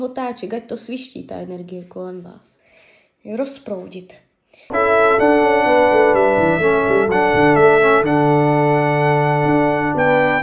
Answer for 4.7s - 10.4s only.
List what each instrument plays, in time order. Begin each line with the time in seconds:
4.70 tuba C#4, trombone E4, horn A4, trumpet E5
5.18 trombone D4, tuba D4, trumpet F#5
5.41 tuba C#4
5.65 tuba B3, horn B4
5.91 tuba A3
6.13 tuba G3, trumpet E5
6.37 tuba E3
6.58 tuba A3, trombone C#4, horn A4
6.88 tuba G3
7.07 tuba F#3, trombone D4, trumpet F#5
7.33 tuba D3
7.55 tuba A3, trumpet E5
7.80 trombone C#4
8.01 tuba D3, trombone D4, trumpet F#5
9.45 tuba D4
9.94 tuba B3, horn B4, trumpet G5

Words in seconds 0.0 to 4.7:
hotáček, ať to sviští ta energie kolem vás. Rozproudit.